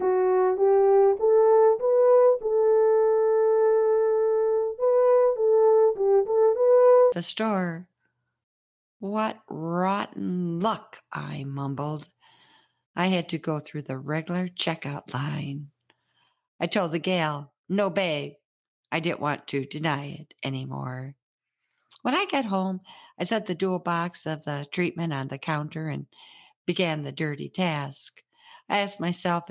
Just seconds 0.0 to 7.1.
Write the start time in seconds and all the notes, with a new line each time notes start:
0.00 F#4
0.57 G4
1.19 A4
1.79 B4
2.41 A4
4.78 B4
5.36 A4
5.95 G4
6.26 A4
6.55 B4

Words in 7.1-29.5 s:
the store. What rotten luck, I mumbled. I had to go through the regular checkout line. I told the gal, no bag. I didn't want to deny it anymore. When I got home, I set the dual box of the treatment on the counter and began the dirty task. I asked myself